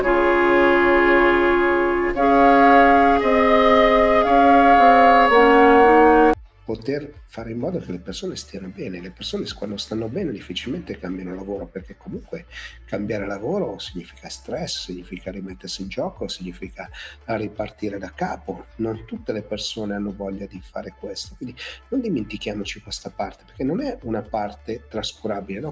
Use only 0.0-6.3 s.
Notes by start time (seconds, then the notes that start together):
0.00 C#3 F4 G#4 C#5
2.14 C#4 G#4 C#5 F5
3.20 C4 D#5
4.23 C#4 C#5 F5
4.78 C4
5.29 A#3 C#4 F#5
5.83 D#4